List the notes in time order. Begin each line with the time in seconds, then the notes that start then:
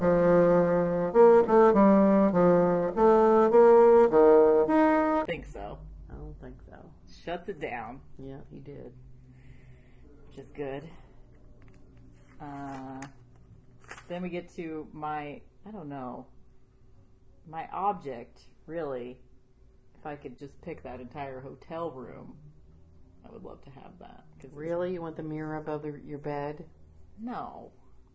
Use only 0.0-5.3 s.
0.00 F3
1.13 A#3
1.47 A3
1.73 G3
2.32 F3
2.95 A3
3.50 A#3
4.10 D#3
4.67 D#4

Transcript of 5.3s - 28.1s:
think so." I don't think so. Shuts it down, Yeah, he did. which is good. Uh, then we get to my, I don't know, my object, really. If I could just pick that entire hotel room, I would love to have that. Cause Really? You want the mirror above the, your bed? No.